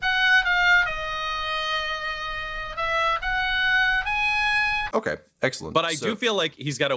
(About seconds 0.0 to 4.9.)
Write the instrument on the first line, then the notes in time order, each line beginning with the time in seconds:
oboe
0.02 F#5
0.44 F5
0.85 D#5
2.76 E5
3.21 F#5
4.05 G#5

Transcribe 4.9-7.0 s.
okay, excellent. But I So- do feel like he's got a